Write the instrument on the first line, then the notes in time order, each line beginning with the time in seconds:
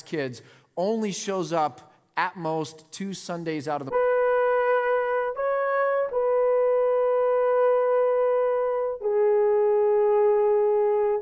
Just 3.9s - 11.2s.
horn
3.90 B4
5.35 C#5
6.11 B4
9.01 G#4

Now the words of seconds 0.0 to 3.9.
kids only shows up at most two Sundays out of the